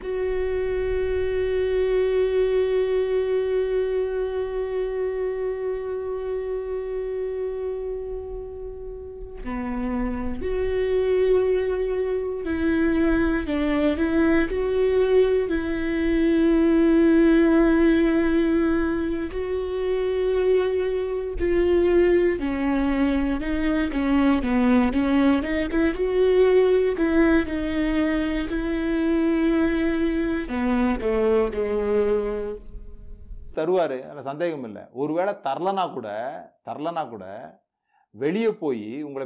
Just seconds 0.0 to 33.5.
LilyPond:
\new Staff \with { instrumentName = "viola" } { \time 4/4 \tempo 4 = 59 fis'1~ | fis'1~ | fis'4~ fis'16 b4 fis'4.~ fis'16~ | fis'16 e'4 d'8 e'8 fis'4 e'8.~ |
e'2. fis'4~ | fis'4 f'4 cis'4 dis'8 cis'8 | b8 cis'8 dis'16 e'16 fis'4 e'8 dis'4 | e'2 b8 a8 gis4 | }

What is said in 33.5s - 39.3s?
தருவார் அதில் சந்தேகம் இல்லை. ஒருவேளை தரலனா கூட தரலனா கூட வெளியே போய் உங்களை